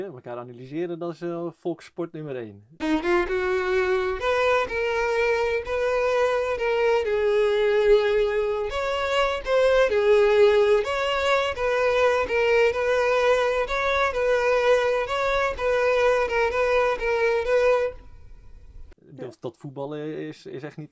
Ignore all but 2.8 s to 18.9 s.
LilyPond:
\new Staff \with { instrumentName = "violin" } { \time 4/4 \tempo 4 = 127 dis'8 f'8 fis'2 b'4 | ais'2 b'2 | ais'4 gis'2.~ | gis'8 cis''4. c''4 gis'4~ |
gis'4 cis''4. b'4. | ais'4 b'2 cis''4 | b'2 cis''4 b'4~ | b'8 ais'8 b'4 ais'4 b'4 | }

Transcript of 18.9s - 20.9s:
Dat, dat voetballen is, is echt niet...